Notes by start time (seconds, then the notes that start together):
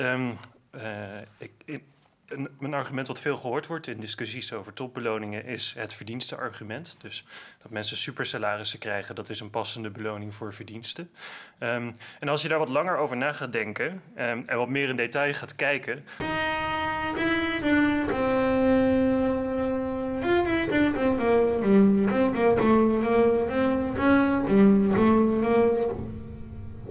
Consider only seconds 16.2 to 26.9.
16.20 D#4
17.16 E4
17.62 D4
18.10 C4
20.22 F4
20.45 E4
20.71 D4
20.95 C4
21.18 A#3
21.62 G3
22.10 C4
22.34 A#3
22.59 A3
23.02 A#3
23.49 C4
23.97 C#4
24.47 G3
24.96 A3
25.42 A#3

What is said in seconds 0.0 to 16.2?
um, uh, ik, een, een, argument wat veel gehoord wordt in discussies over topbeloningen is het verdienstenargument. Dus dat mensen supersalarissen krijgen, dat is een passende beloning voor verdiensten. Um, en als je daar wat langer over na gaat denken um, en wat meer in detail gaat kijken,